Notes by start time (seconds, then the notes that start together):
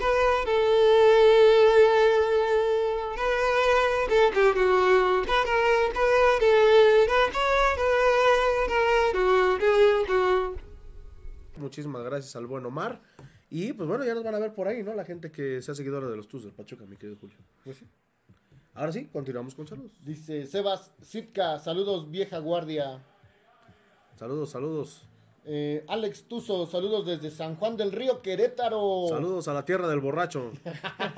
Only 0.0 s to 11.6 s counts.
0.00 B4
0.45 A4
3.16 B4
4.09 A4
4.34 G4
4.56 F#4
5.27 B4
5.45 A#4
5.95 B4
6.39 A4
7.07 B4
7.33 C#5
7.77 B4
8.67 A#4
9.13 F#4
9.59 G#4
10.08 F#4